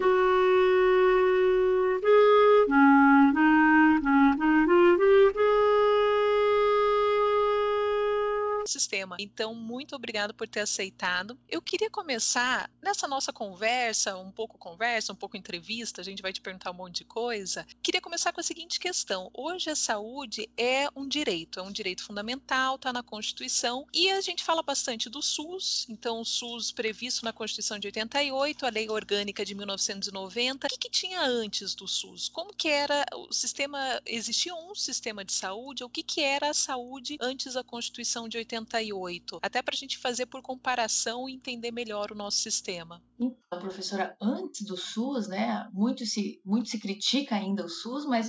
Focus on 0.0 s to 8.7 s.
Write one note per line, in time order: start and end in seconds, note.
0.00 2.00 F#4
2.02 2.67 G#4
2.67 3.32 C#4
3.32 3.99 D#4
4.01 4.34 C#4
4.37 4.66 D#4
4.66 4.97 F4
4.97 5.31 G4
5.34 8.66 G#4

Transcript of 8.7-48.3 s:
sistema. Então, muito obrigado por ter aceitado. Eu queria começar nessa nossa conversa, um pouco conversa, um pouco entrevista, a gente vai te perguntar um monte de coisa. Queria começar com a seguinte questão: hoje a saúde é um direito, é um direito fundamental, está na Constituição e a gente fala bastante do SUS. Então, o SUS previsto na Constituição de 88, a Lei Orgânica de 19 1990. O que, que, tinha antes do SUS? Como que era o sistema? Existia um sistema de saúde? O que, que era a saúde antes da Constituição de 88? Até para a gente fazer por comparação e entender melhor o nosso sistema. Então, professora, antes do SUS, né, muito se, muito se critica ainda o SUS, mas